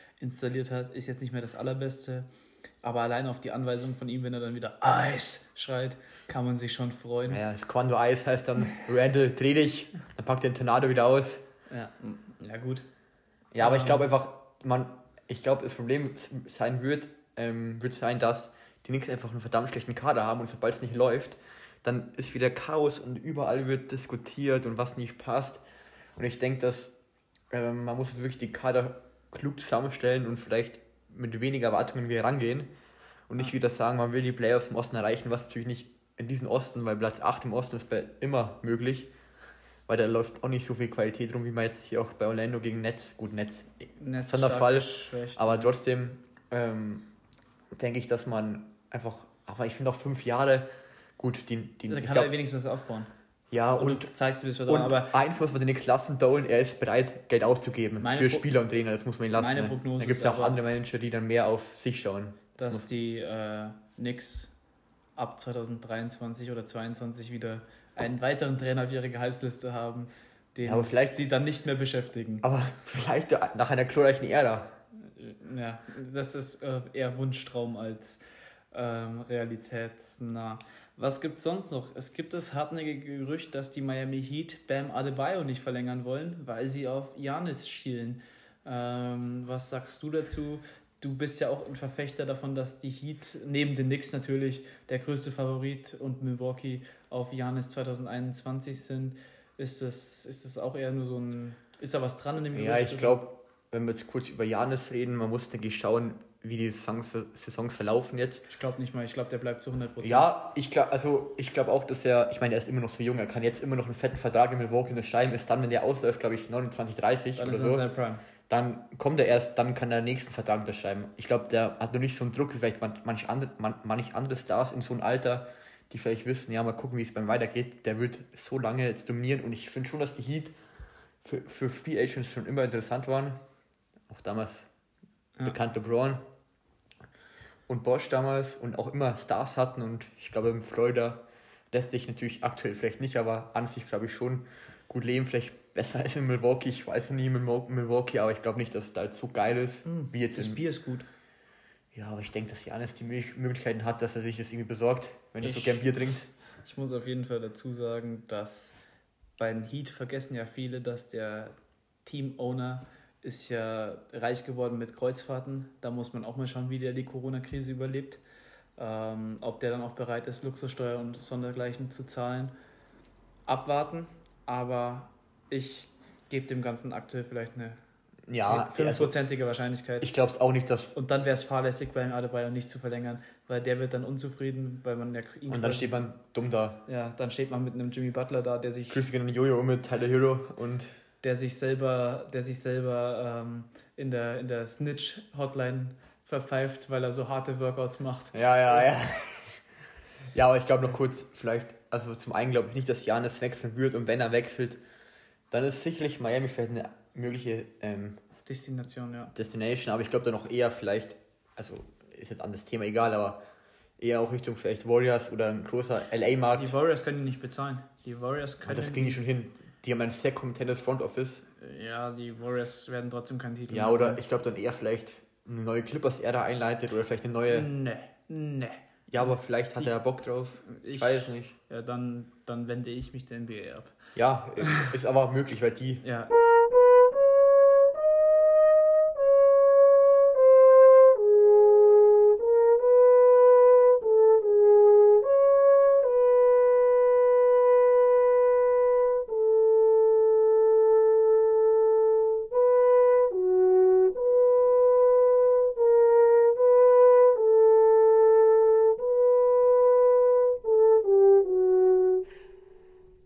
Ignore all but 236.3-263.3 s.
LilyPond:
\new Staff \with { instrumentName = "horn" } { \time 4/4 \tempo 4 = 74 ais'8 b'8 cis''4 dis''4. cis''8~ | cis''4 c''4 gis'4. ais'8 | b'4. a'8 gis'4 cis''4 | b'1 |
a'1 | b'4 fis'4 b'2 | ais'4 b'4 a'2 | b'2 a'8 g'8 fis'4 | }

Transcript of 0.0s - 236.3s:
installiert hat, ist jetzt nicht mehr das allerbeste. Aber allein auf die Anweisung von ihm, wenn er dann wieder Eis schreit, kann man sich schon freuen. Ja, das Quando Eis heißt dann, Randall, dreh dich, dann packt den Tornado wieder aus. Ja, ja gut. Ja, aber ich glaube einfach, man, ich glaube, das Problem sein wird, ähm, wird sein, dass die Knicks einfach einen verdammt schlechten Kader haben und sobald es nicht läuft, dann ist wieder Chaos und überall wird diskutiert und was nicht passt. Und ich denke, dass ähm, man muss wirklich die Kader klug zusammenstellen und vielleicht mit weniger Erwartungen wir rangehen und nicht wieder sagen, man will die Playoffs im Osten erreichen, was natürlich nicht in diesen Osten, weil Platz 8 im Osten ist immer möglich, weil da läuft auch nicht so viel Qualität rum, wie man jetzt hier auch bei Orlando gegen Netz, gut, Netz, Netz Sonderfall, aber trotzdem ähm, denke ich, dass man einfach, aber ich finde auch fünf Jahre, gut, die, die da kann glaub, er wenigstens aufbauen. Ja, und, und zeigst du das schon, aber eins muss man den Nix lassen, Dolan, er ist bereit, Geld auszugeben für Spieler und Trainer, das muss man ihn lassen. Meine ne? Prognose Dann gibt es ja auch andere Manager, die dann mehr auf sich schauen. Das dass die äh, Knicks ab 2023 oder 2022 wieder einen weiteren Trainer auf ihrer Gehaltsliste haben, den aber vielleicht, sie dann nicht mehr beschäftigen. Aber vielleicht nach einer glorreichen Ära. Ja, das ist äh, eher Wunschtraum als ähm, realitätsnah. Was gibt es sonst noch? Es gibt das hartnäckige Gerücht, dass die Miami Heat Bam Adebayo nicht verlängern wollen, weil sie auf Janis schielen. Ähm, was sagst du dazu? Du bist ja auch ein Verfechter davon, dass die Heat neben den Knicks natürlich der größte Favorit und Milwaukee auf Janis 2021 sind. Ist das, ist das auch eher nur so ein. Ist da was dran in dem Gerücht? Ja, ich glaube, wenn wir jetzt kurz über Janis reden, man muss, denke ich, schauen, wie die Saisons, Saisons verlaufen jetzt. Ich glaube nicht mal, ich glaube, der bleibt zu 100%. Ja, ich glaube also ich glaube auch, dass er, ich meine, er ist immer noch so jung, er kann jetzt immer noch einen fetten Vertrag in Milwaukee unterschreiben, ist dann, wenn der ausläuft, glaube ich, 29, 30 dann oder so. Dann kommt er erst, dann kann er den nächsten Vertrag unterschreiben. Ich glaube, der hat noch nicht so einen Druck wie vielleicht manch andere, man, manch andere Stars in so einem Alter, die vielleicht wissen, ja, mal gucken, wie es beim weitergeht. Der wird so lange jetzt dominieren und ich finde schon, dass die Heat für, für Free Agents schon immer interessant waren. Auch damals ja. bekannt LeBron und Bosch damals und auch immer Stars hatten und ich glaube im Florida lässt sich natürlich aktuell vielleicht nicht, aber an sich glaube ich schon gut leben, vielleicht besser als in Milwaukee. Ich weiß noch nie in Milwaukee, aber ich glaube nicht, dass es da halt so geil ist, mhm, wie jetzt Das Bier ist gut. Ja, aber ich denke, dass Janis die Möglichkeiten hat, dass er sich das irgendwie besorgt, wenn er so gern Bier trinkt. Ich muss auf jeden Fall dazu sagen, dass bei den Heat vergessen ja viele, dass der Team-Owner ist ja reich geworden mit Kreuzfahrten. Da muss man auch mal schauen, wie der die Corona-Krise überlebt. Ähm, ob der dann auch bereit ist, Luxussteuer und Sondergleichen zu zahlen. Abwarten. Aber ich gebe dem Ganzen aktuell vielleicht eine ja, 5%ige also, Wahrscheinlichkeit. Ich glaube es auch nicht, dass. Und dann wäre es fahrlässig, bei Adebayo nicht zu verlängern, weil der wird dann unzufrieden, weil man ja ihn Und dann steht man dumm da. Ja, dann steht man mit einem Jimmy Butler da, der sich. Grüße gerne Jojo mit Tyler Hero und der sich selber, der sich selber ähm, in der, in der Snitch-Hotline verpfeift, weil er so harte Workouts macht. Ja, ja, ja. Ja, aber ich glaube noch kurz, vielleicht, also zum einen glaube ich nicht, dass Janis wechseln wird und wenn er wechselt, dann ist sicherlich Miami vielleicht eine mögliche ähm, Destination, ja. Destination, aber ich glaube dann noch eher vielleicht, also ist jetzt an das Thema egal, aber eher auch Richtung vielleicht Warriors oder ein großer LA-Markt. Die Warriors können ihn nicht bezahlen. Die Warriors können. Und das ging schon hin. Die haben ein sehr kompetentes Front Office. Ja, die Warriors werden trotzdem keinen Titel Ja, oder ich glaube dann eher vielleicht eine neue Clippers-Ära einleitet oder vielleicht eine neue. Ne, ne. Ja, aber vielleicht hat die, er Bock drauf. Ich, ich weiß nicht. Ja, dann, dann wende ich mich der NBA ab. Ja, ist aber auch möglich, weil die, ja.